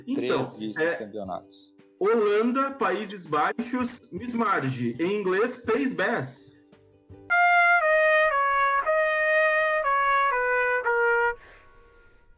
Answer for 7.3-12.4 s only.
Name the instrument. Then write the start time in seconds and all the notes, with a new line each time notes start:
trumpet
7.30 F5
7.81 D#5
8.30 C#5
8.85 D#5
9.83 C#5
10.31 B4
10.85 A#4